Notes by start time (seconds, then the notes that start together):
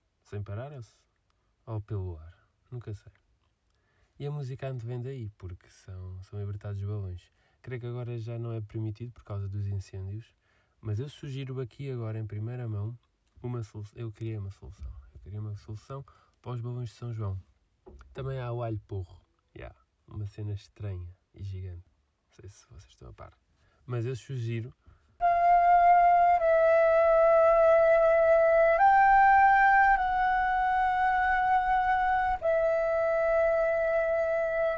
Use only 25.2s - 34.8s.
25.20 F5
26.39 E5
28.78 G5
29.96 F#5
32.41 E5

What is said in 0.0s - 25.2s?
sem parar ou pelo ar. Nunca sei. E a música ande vem daí, porque são, são libertados os balões. Creio que agora já não é permitido por causa dos incêndios, mas eu sugiro aqui agora em primeira mão uma solução. Eu queria uma solução. Eu queria uma solução para os balões de São João. Também há o alho porro. Yeah, uma cena estranha e gigante. Não sei se vocês estão a par. Mas eu sugiro